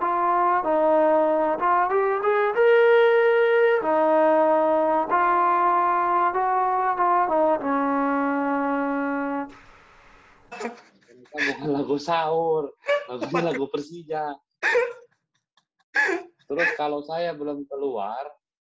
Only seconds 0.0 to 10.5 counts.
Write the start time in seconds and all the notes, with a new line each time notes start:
0.00 F4
0.63 D#4
1.59 F4
1.89 G4
2.22 G#4
2.55 A#4
3.81 D#4
5.10 F4
6.33 F#4
6.96 F4
7.28 D#4
7.60 C#4